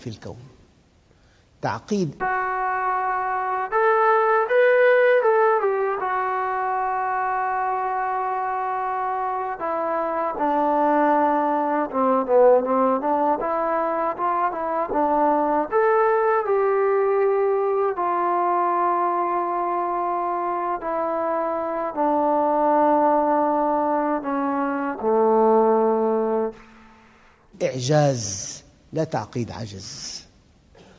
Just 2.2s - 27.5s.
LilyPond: \new Staff \with { instrumentName = "trombone" } { \time 4/4 \tempo 4 = 79 fis'2 a'4 b'4 | a'8 g'8 fis'2.~ | fis'4.~ fis'16 e'4 d'4~ d'16~ | d'8. c'8 b8 c'8 d'8 e'4 f'16~ |
f'16 e'8 d'4 a'4 g'4~ g'16~ | g'8. f'2.~ f'16~ | f'8 e'4. d'2~ | d'4 cis'4 a2 | }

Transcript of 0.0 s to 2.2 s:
في الكون. تعقيد